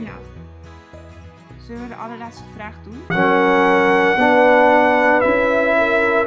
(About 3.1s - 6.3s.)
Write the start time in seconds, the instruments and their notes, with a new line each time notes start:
3.10 tuba F#3, trombone C#4, horn A#4, trumpet F#5
4.16 tuba B3, trombone D4, horn B4
5.20 tuba C#4, trombone E4, trumpet E5
5.77 horn A#4